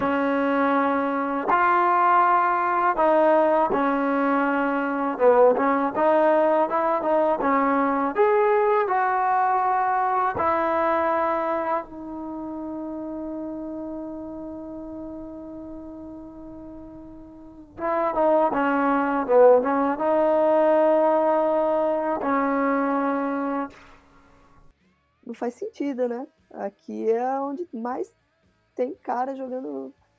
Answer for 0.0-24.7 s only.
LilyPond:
\new Staff \with { instrumentName = "trombone" } { \time 4/4 \tempo 4 = 81 cis'2 f'2 | dis'4 cis'2 b8 cis'8 | dis'4 e'8 dis'8 cis'4 gis'4 | fis'2 e'2 |
dis'1~ | dis'1 | e'8 dis'8 cis'4 b8 cis'8 dis'4~ | dis'2 cis'2 | }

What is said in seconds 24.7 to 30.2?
não faz sentido, né? Aqui é onde mais tem cara jogando